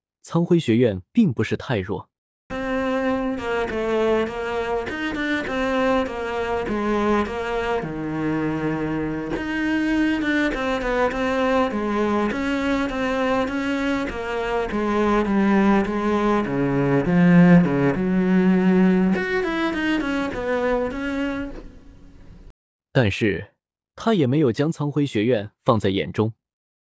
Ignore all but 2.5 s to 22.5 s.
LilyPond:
\new Staff \with { instrumentName = "cello" } { \time 4/4 \tempo 4 = 101 c'4. ais8 a4 ais4 | dis'8 d'8 c'4 ais4 gis4 | ais4 dis2~ dis8 dis'8~ | dis'4 d'8 c'8 b8 c'4 gis8~ |
gis8 cis'4 c'4 cis'4 ais8~ | ais8 gis4 g4 gis4 cis8~ | cis8 f4 cis8 fis2 | fis'8 e'8 dis'8 cis'8 b4 cis'4 | }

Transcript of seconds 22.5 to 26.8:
但是他也没有将苍辉学院放在眼中。